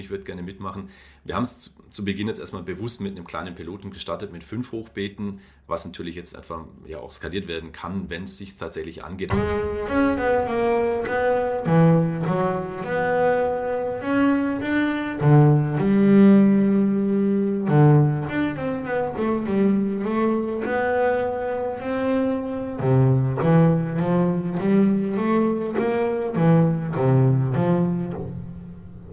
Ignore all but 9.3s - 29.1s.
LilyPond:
\new Staff \with { instrumentName = "double bass" } { \time 4/4 \tempo 4 = 102 gis4 cis'8 b8 ais4 b4 | e4 fis4 b2 | cis'4 d'4 d4 g4~ | g2~ g16 d4 d'8 c'16~ |
c'16 b8 a8 g4 a4 b8.~ | b4~ b16 c'4.~ c'16 c4 | e4 f4 g4 a4 | ais4 e4 c4 f4 | }